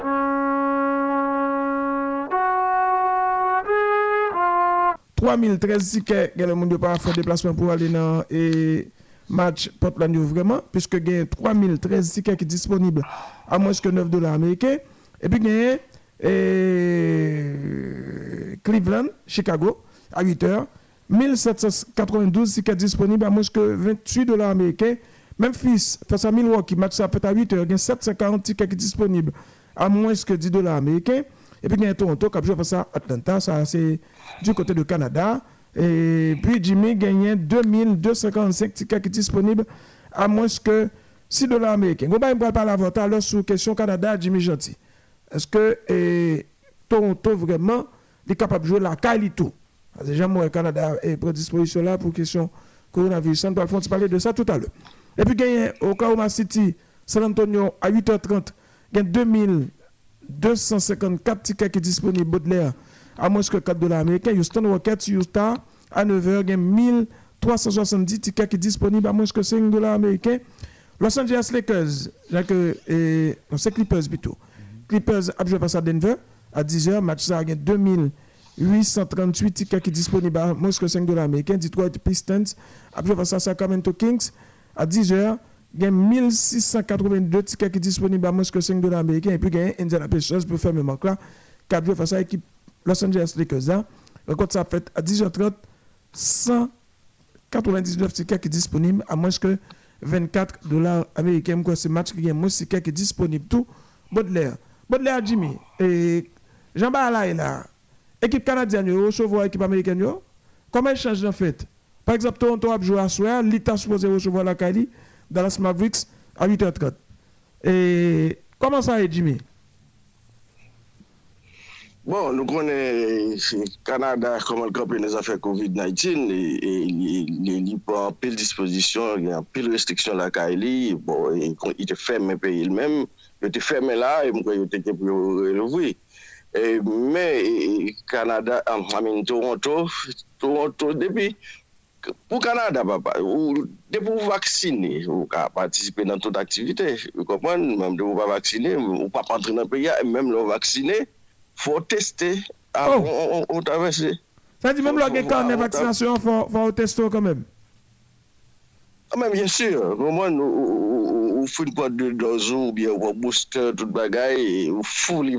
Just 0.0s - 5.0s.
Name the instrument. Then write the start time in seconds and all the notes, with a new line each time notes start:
trombone
0.00 C#4
2.30 F#4
3.65 G#4
4.33 F4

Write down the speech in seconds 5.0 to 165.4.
3013 tickets. Il y a le monde pas faire déplacement pour aller dans et match Portland vraiment. Puisque il y a 3013 tickets qui sont disponibles à moins que 9 dollars américains. Et puis il y a et Cleveland, Chicago, à 8 h 1792 tickets disponibles à moins que 28 dollars américains. Memphis, face à Milwaukee, match ça peut à 8 h il y a 740 tickets disponibles à moins que 10 dollars américains. Et puis il y a Toronto qui face à Atlanta, ça c'est du côté de Canada. Et puis Jimmy gagne 2255 tickets disponibles à moins que 6 dollars américains. On va parler avant alors sur question Canada, Jimmy Gentil. Est-ce que eh, Toronto vraiment est capable de jouer la qualité Déjà, moi, le Canada est prédisposition là pour question coronavirus. On va parler de ça tout à l'heure. Et puis, a Oklahoma City, San Antonio à 8h30, il y a 2254 tickets qui sont disponibles Baudelaire à moins que 4 dollars américains. Houston Rockets, Utah à 9h, il y a 1370 tickets qui sont disponibles à moins que 5 dollars américains. Los Angeles Lakers, j'ai que, eh, non, c'est Clippers plutôt. Clippers a face à Denver à 10h. Match ça a gagné 2838 tickets qui disponibles à que 5 dollars américains. Detroit Pistons a joué face à Sacramento Kings à 10h. Il y a 1682 tickets qui disponibles à que 5 dollars américains. Et puis il y a Indiana Pacers pour faire le manque là. Qui a joué face à l'équipe Los Angeles Lakers. Record ça fait à 10h30. 199 tickets qui disponibles à moins que 24 dollars américains. Quoi, ce match qui est moins tickets qui sont disponibles. Tout Baudelaire. Baudelaire Jimmy. Et Jean-Bala est là. Équipe canadienne, yo, recevoir l'équipe américaine. Comment ils changent en fait? Par exemple, Toronto a joué à soir, l'État supposé recevoir la Cali, Dallas Mavericks à 8h30. Et comment ça est, Jimmy Bon, nou konen Kanada koman kapè nou zafè COVID-19, e, e, e, li pou an pil disposisyon, an pil restriksyon la ka li, bon, y te fèmè pe il mèm, yo te fèmè la, mwen kwen yo te kep yo relouvri. Mè, Kanada, amin, Toronto, Toronto, depi, pou Kanada, papa, depi ou vaksine, ou ka patisipe nan tout aktivite, ou kompon, mèm de ou pa vaksine, ou pa patre nan pe ya, mèm lò vaksine, Fò testè avon ou travesse. Sa di mèm lò gen kan nan vaksinasyon fò ou testo kan mèm? Mèm, bien sûr. Mèm, ou foun kwa de dozou, ou bien ou booster, tout bagay, ou foun li